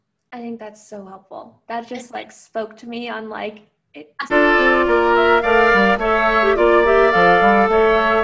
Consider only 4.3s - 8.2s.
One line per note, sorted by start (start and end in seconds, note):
4.30 4.57 D4
4.30 5.42 F4
4.30 4.85 A4
4.30 5.15 D5
4.57 4.85 C4
4.87 5.43 A#3
4.87 5.42 A#4
5.15 5.41 E5
5.41 5.72 A3
5.41 5.99 A#4
5.41 5.99 D5
5.41 5.97 F5
5.73 5.97 G3
5.97 6.54 A3
5.97 6.42 A4
5.97 6.55 C#5
5.97 6.56 E5
6.42 6.56 G4
6.56 7.14 A#3
6.56 6.84 F4
6.56 6.84 D5
6.56 7.70 D5
6.85 7.11 G4
6.85 7.11 E5
7.11 7.41 F3
7.11 8.24 A4
7.11 7.67 F5
7.41 7.68 G3
7.68 8.24 A3
7.68 8.24 C#5
7.68 8.24 E5